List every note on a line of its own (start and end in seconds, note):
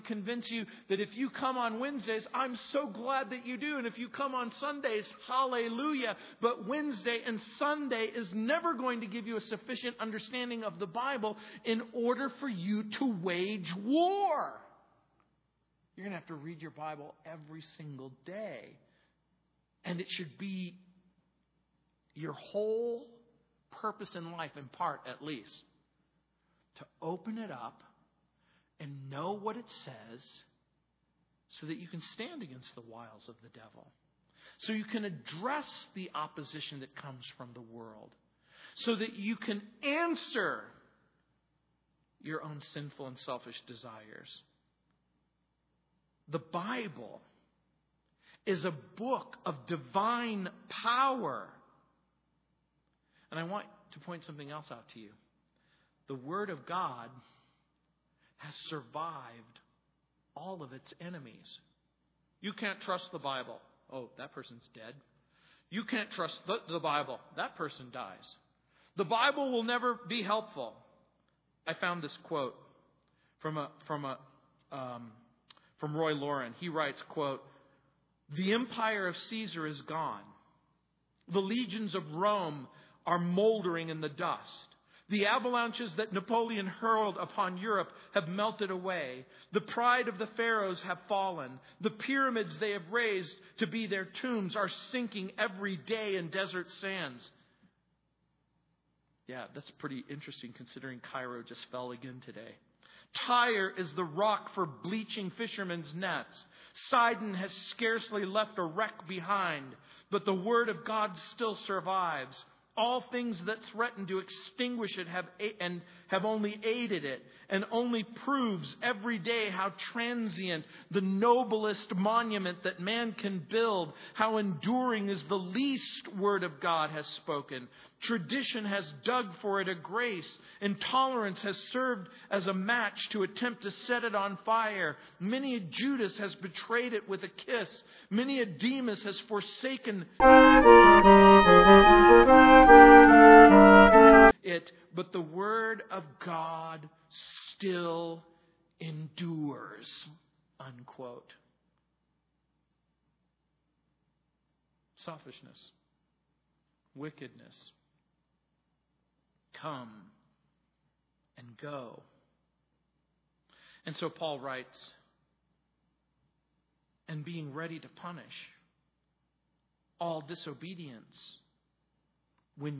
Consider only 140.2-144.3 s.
140.20 140.62 C4
140.20 140.63 D#4
140.20 140.60 C5
140.20 140.41 G5
140.42 140.62 G#5
140.60 140.82 A#3
140.60 141.02 F4
140.60 141.02 D5
140.60 141.44 A#5
140.82 141.02 G#3
141.02 141.43 G3
141.02 141.43 G4
141.02 142.26 D#5
141.44 141.64 F3
141.44 141.64 G#4
141.44 142.26 G#5
141.64 141.83 G3
141.64 141.85 G4
141.83 142.04 G#3
141.83 142.26 F4
142.07 142.24 A#3
142.24 142.65 C4
142.24 142.66 D#4
142.24 142.66 C5
142.24 143.09 G5
142.66 143.07 A#3
142.66 143.90 D4
142.66 143.06 G4
143.06 143.48 A3
143.06 143.48 A4
143.06 143.49 F5
143.48 143.89 G3
143.48 143.91 A#4
143.48 144.31 E5
143.90 144.31 A3
143.90 144.31 C#4
143.90 144.11 A4
144.11 144.31 G4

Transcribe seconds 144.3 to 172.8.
it, but the word of God still endures. Unquote. Selfishness, wickedness, come and go. And so Paul writes, and being ready to punish all disobedience when